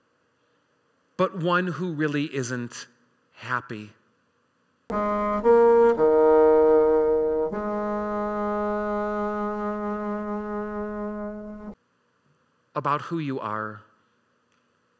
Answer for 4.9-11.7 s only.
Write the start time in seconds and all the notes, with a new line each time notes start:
4.90 G#3
5.42 A#3
5.96 D#3
7.50 G#3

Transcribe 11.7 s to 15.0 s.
about who you are